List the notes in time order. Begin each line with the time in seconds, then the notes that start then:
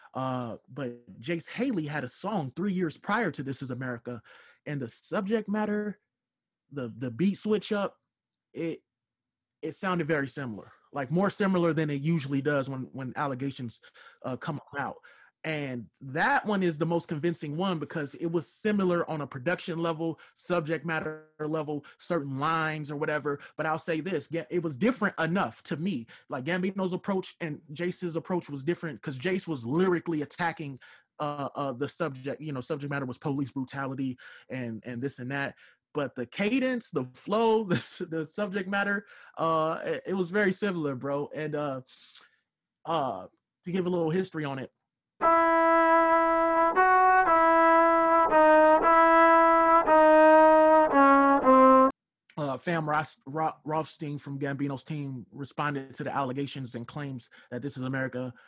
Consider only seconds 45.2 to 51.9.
45.21 E4
46.75 F#4
47.26 E4
48.30 D#4
48.82 E4
49.86 D#4
50.90 C#4
51.42 C4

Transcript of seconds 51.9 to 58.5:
uh, Fam Rothstein from Gambino's team responded to the allegations and claims that This Is America